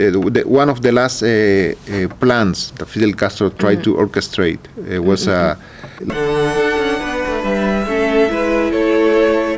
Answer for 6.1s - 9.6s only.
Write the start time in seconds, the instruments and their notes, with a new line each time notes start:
6.10 cello D3, viola D4, violin A4 F#5
6.55 cello D4
6.77 cello C#4
6.99 cello B3, violin B4
7.26 cello A3
7.43 cello G3, violin E5
7.86 cello A3, viola C#4, violin A4
8.28 cello G#3, viola E4, violin B4
8.71 cello A3, violin A4 C#5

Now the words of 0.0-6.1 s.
Uh, the, one of the last uh, uh, plans that Fidel Castro tried mm-hmm. to orchestrate uh, was mm-hmm.